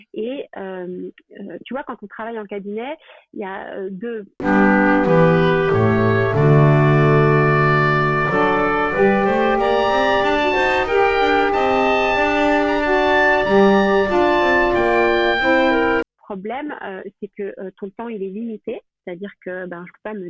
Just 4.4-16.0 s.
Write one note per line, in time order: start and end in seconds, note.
4.40 5.06 G3
4.40 5.69 B3
4.40 5.06 D4
4.40 5.07 G4
5.06 5.70 E3
5.06 6.35 G4
5.06 5.71 B4
5.71 6.33 A2
5.71 8.29 A3
5.71 6.35 C#5
6.33 8.26 D3
6.33 8.28 F#4
6.33 9.58 D5
8.28 8.94 F#3
8.28 8.93 D4
8.28 8.93 A4
8.93 9.27 G3
8.93 10.38 G4
8.93 9.24 B4
9.24 9.58 A3
9.24 9.56 C5
9.58 9.89 A#3
9.58 10.53 D5
9.58 10.24 A#5
9.89 10.21 C4
10.21 10.54 D4
10.21 10.87 A5
10.39 10.87 F#4
10.53 11.20 D#4
10.53 10.85 C5
10.86 12.81 G4
10.86 11.51 A#4
10.86 11.51 G5
11.20 11.52 D4
11.52 12.16 C4
11.52 12.15 D#5
11.52 12.65 A5
12.15 13.45 D4
12.15 15.38 D5
12.68 12.81 A#5
12.81 13.45 F#4
12.81 13.45 A5
13.45 14.10 G3
13.45 14.06 G4
13.45 14.09 A#5
14.06 14.40 D4
14.06 15.35 F4
14.06 14.74 A5
14.40 14.72 C4
14.74 15.39 A#3
14.74 16.02 G5
15.39 16.02 C4
15.39 16.02 E4
15.39 15.71 C5
15.71 16.02 A#4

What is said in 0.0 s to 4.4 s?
Et euh, euh, tu vois, quand on travaille en cabinet, il y a euh, deux